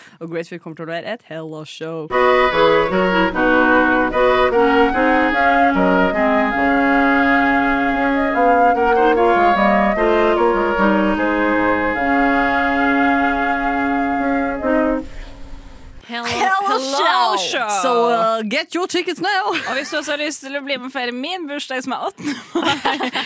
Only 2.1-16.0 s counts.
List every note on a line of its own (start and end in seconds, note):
2.10 2.49 B3
2.10 2.50 F#4
2.10 2.91 B4
2.10 2.51 D#5
2.51 2.90 E3
2.51 2.88 G#4
2.51 3.31 C#5
2.88 3.30 F#3
2.88 3.08 F#4
2.88 3.31 A#4
3.10 3.30 E4
3.31 4.12 B2
3.31 4.12 D#4
3.31 4.11 F#4
3.31 4.10 B4
4.10 4.50 B3
4.10 4.53 F#4
4.10 4.51 B4
4.10 4.51 D#5
4.50 4.90 A#3
4.50 4.93 C#4
4.50 4.92 A#4
4.50 5.31 F#5
4.93 5.32 C4
4.93 5.33 D#4
4.93 5.73 G#4
5.32 5.72 C#4
5.32 6.12 C#4
5.32 5.73 F5
5.74 6.12 F#3
5.74 6.13 A#4
5.74 6.50 D#5
6.12 6.52 G#3
6.12 6.52 C4
6.12 8.75 G#4
6.50 7.92 C#3
6.50 8.93 C#4
6.50 8.11 F5
7.92 8.32 C#4
8.14 8.34 D#5
8.34 8.74 B3
8.34 8.74 F5
8.74 9.35 A#3
8.74 8.95 A#4
8.74 9.14 F#5
8.95 9.15 D#4
8.95 9.15 C5
9.15 9.54 F4
9.15 9.96 C#5
9.15 9.55 F5
9.35 9.54 G#3
9.54 9.95 G3
9.54 9.94 A#3
9.54 10.36 D#5
9.95 10.35 A3
9.95 10.76 F4
9.95 10.36 C5
10.36 10.54 A#3
10.36 11.16 A#4
10.36 11.16 C#5
10.54 10.74 G#3
10.77 11.16 G3
10.77 11.97 D#4
11.16 11.55 G#3
11.16 14.99 G#4
11.16 11.94 C5
11.55 11.94 G#2
11.94 14.16 C#3
11.94 14.60 C#4
11.94 14.56 F5
14.19 14.59 C#4
14.57 15.01 C4
14.57 15.01 D#4
14.57 14.97 D#5